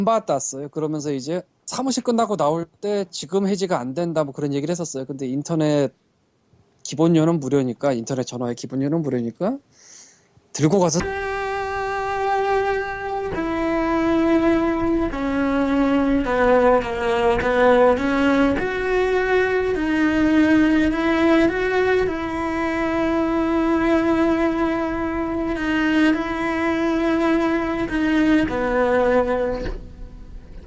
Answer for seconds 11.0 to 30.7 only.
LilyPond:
\new Staff \with { instrumentName = "cello" } { \time 4/4 \tempo 4 = 103 g'1 | e'2. cis'4~ | cis'4 b4 ais4 b4 | cis'4 fis'2 dis'4~ |
dis'4 e'4 fis'4 e'4~ | e'1~ | e'4 dis'4 e'2~ | e'4 dis'4 b2 | }